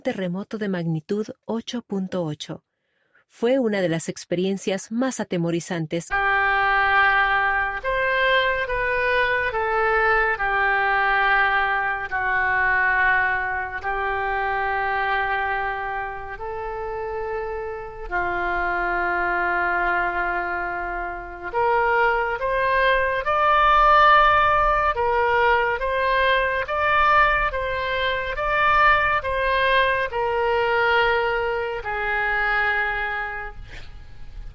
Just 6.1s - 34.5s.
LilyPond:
\new Staff \with { instrumentName = "oboe" } { \time 4/4 \tempo 4 = 70 g'2 c''4 b'4 | a'4 g'2 fis'4~ | fis'4 g'2. | a'2 f'2~ |
f'2 ais'4 c''4 | d''2 ais'4 c''4 | d''4 c''4 d''4 c''4 | ais'2 gis'2 | }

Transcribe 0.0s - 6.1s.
terremoto de magnitud 8.8. Fue una de las experiencias más atemorizantes